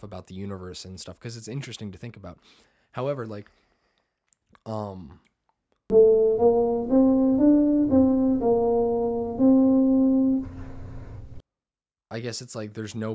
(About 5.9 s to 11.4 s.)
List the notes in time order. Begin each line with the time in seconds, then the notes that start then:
5.90 A3
6.38 A#3
6.89 C4
7.38 D4
7.90 C4
8.40 A#3
9.38 C4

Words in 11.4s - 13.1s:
I guess it's like there's no